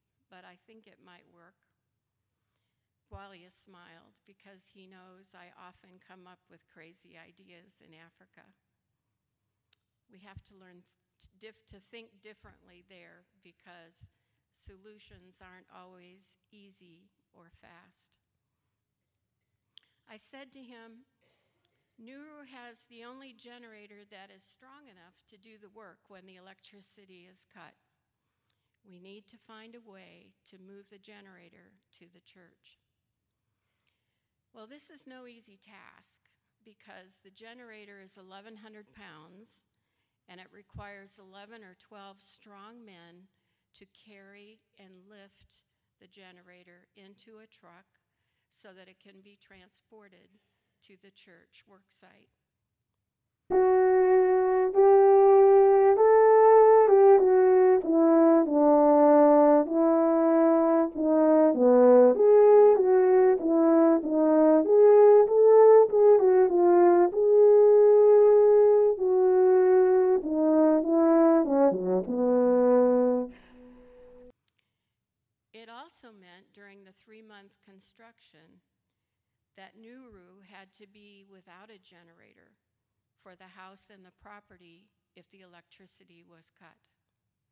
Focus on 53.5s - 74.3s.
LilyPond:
\new Staff \with { instrumentName = "horn" } { \time 4/4 \tempo 4 = 97 fis'2 g'2 | a'4. g'8 fis'4 e'4 | d'2 e'2 | dis'4 b4 gis'4 fis'4 |
e'4 dis'4 gis'4 a'4 | gis'8 fis'8 f'4 gis'2~ | gis'4 fis'2 dis'4 | e'4 cis'8 fis8 b2 | }